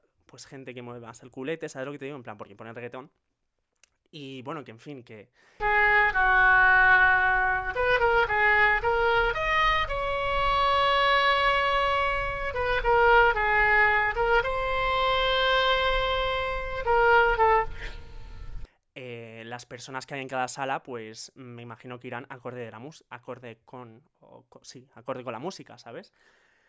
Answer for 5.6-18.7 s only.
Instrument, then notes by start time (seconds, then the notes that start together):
oboe
5.60 G#4
6.13 F#4
7.75 B4
7.99 A#4
8.28 G#4
8.82 A#4
9.34 D#5
9.88 C#5
12.54 B4
12.83 A#4
13.34 G#4
14.15 A#4
14.43 C5
16.85 A#4
17.38 A4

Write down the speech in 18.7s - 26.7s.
eh, las personas que hay en cada sala, pues me imagino que irán acorde, de acorde con, sí, acorde con la música, ¿sabes?